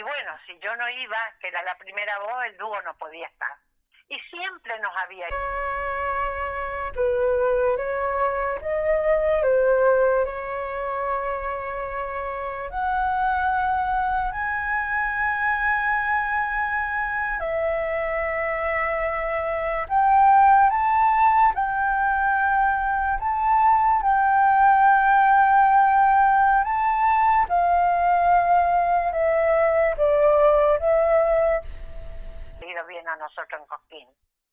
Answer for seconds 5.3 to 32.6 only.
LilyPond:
\new Staff \with { instrumentName = "flute" } { \time 4/4 \tempo 4 = 73 cis''2 b'4 cis''4 | dis''4 c''4 cis''2~ | cis''4 fis''2 gis''4~ | gis''2~ gis''8. e''4~ e''16~ |
e''4.~ e''16 g''4 a''4 g''16~ | g''4.~ g''16 a''4 g''4~ g''16~ | g''2 a''4 f''4~ | f''4 e''4 d''4 e''4 | }